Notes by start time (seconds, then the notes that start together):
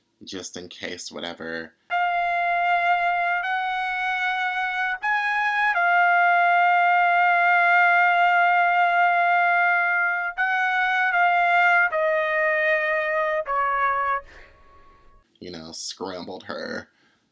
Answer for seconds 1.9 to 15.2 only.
1.90 F5
3.42 F#5
5.02 G#5
5.74 F5
10.37 F#5
11.12 F5
11.91 D#5
13.46 C#5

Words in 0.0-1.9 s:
just in case whatever,